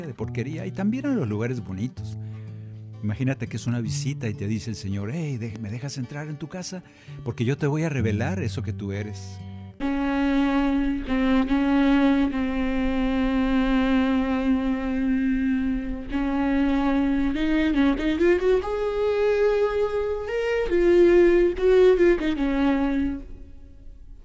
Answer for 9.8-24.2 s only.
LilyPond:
\new Staff \with { instrumentName = "viola" } { \time 4/4 \tempo 4 = 143 cis'2. c'4 | cis'2 c'2~ | c'1~ | c'2. cis'4~ |
cis'2 dis'4 cis'8 dis'8 | f'8 fis'8 gis'2.~ | gis'4 ais'4 f'2 | fis'4 f'8 dis'8 cis'2 | }